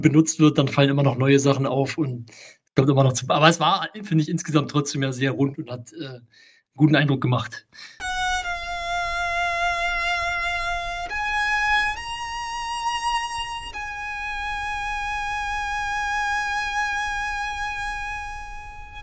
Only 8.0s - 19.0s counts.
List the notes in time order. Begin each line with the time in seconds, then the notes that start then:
8.00 F#5
8.43 F5
11.09 G#5
11.96 A#5
13.73 G#5